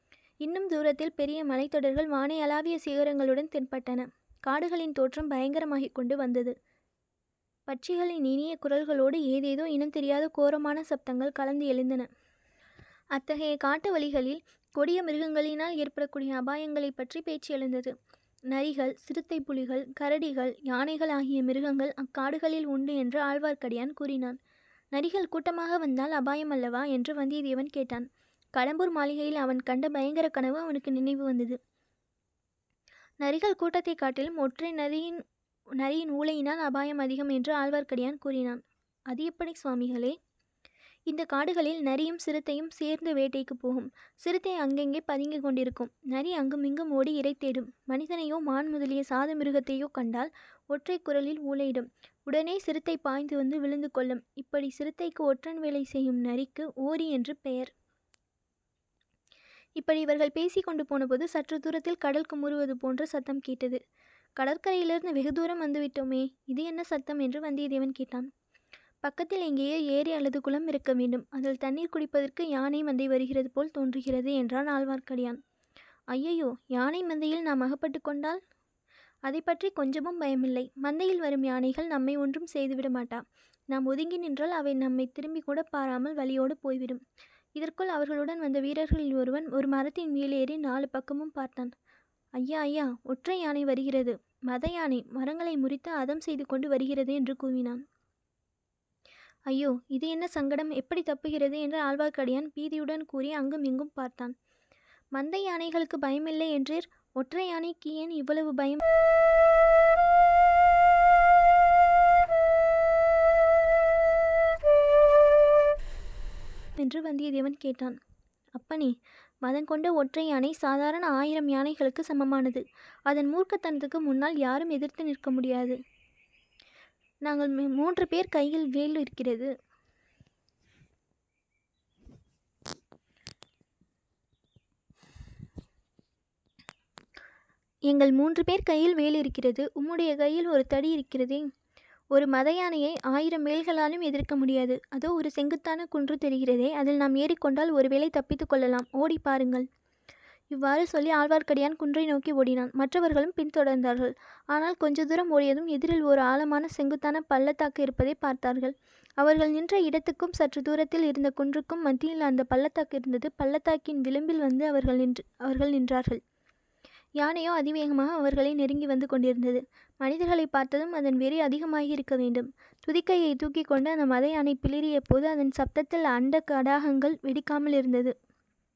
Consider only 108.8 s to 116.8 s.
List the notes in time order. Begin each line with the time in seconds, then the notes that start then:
108.80 E5
109.95 F5
112.27 E5
114.62 D5